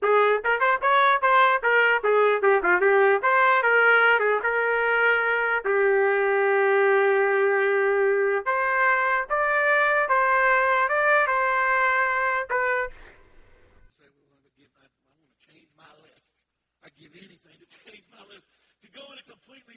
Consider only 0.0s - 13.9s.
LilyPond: \new Staff \with { instrumentName = "trumpet" } { \time 4/4 \tempo 4 = 149 gis'4 ais'8 c''8 cis''4 c''4 | ais'4 gis'4 g'8 f'8 g'4 | c''4 ais'4. gis'8 ais'4~ | ais'2 g'2~ |
g'1~ | g'4 c''2 d''4~ | d''4 c''2 d''4 | c''2. b'4 | }